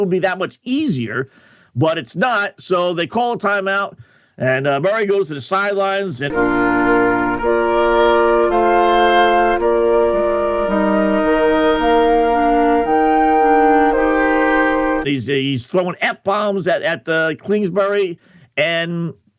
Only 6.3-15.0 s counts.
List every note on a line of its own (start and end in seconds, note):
6.30 7.40 A#2
6.30 7.41 D4
6.30 7.37 F4
6.30 7.39 A#4
7.37 8.48 A#3
7.37 10.68 F4
7.37 8.47 A#4
7.44 8.50 D5
8.48 9.57 A3
8.48 9.60 C5
8.48 9.59 F5
9.58 10.12 A#3
9.58 13.95 A#4
9.58 10.69 D5
10.12 10.67 G#3
10.67 11.22 G3
10.67 12.31 D#4
10.67 11.78 D#5
11.22 11.77 D#3
11.78 12.85 A#3
11.78 12.85 F5
12.31 12.82 D4
12.82 15.03 D#3
12.82 13.37 D#4
12.82 13.92 G5
13.40 13.95 D4
13.92 15.04 D#4
13.92 15.05 G4
13.92 15.01 C5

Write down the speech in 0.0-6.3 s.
it would be that much easier, but it's not. So they call a timeout. And uh, Murray goes to the sidelines and